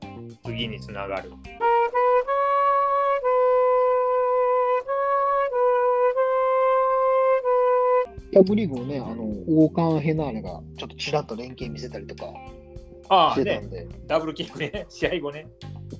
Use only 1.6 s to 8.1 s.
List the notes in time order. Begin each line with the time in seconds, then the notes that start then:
1.60 A#4
1.92 B4
2.24 C#5
3.21 B4
4.85 C#5
5.49 B4
6.14 C5
7.41 B4